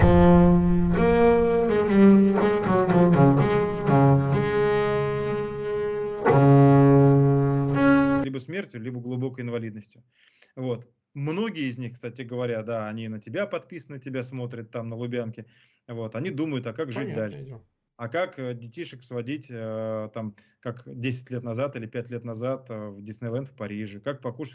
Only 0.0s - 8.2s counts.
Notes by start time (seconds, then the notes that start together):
0.00 F3
0.97 A#3
1.68 G#3
1.89 G3
2.40 G#3
2.67 F#3
2.92 F3
3.14 C#3
3.40 G#3
3.88 C#3
4.32 G#3
6.29 C#3
7.74 C#4